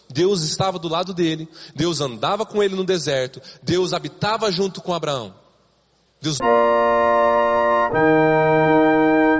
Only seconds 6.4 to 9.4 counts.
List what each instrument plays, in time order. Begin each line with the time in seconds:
6.40 tuba A#3, trombone F4, horn D5, trumpet A#5
7.90 tuba D#3, trombone D#4, horn A#4, trumpet G5
8.65 tuba D#4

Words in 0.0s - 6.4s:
Deus estava do lado dele, Deus andava com ele no deserto, Deus habitava junto com Abraão. Deus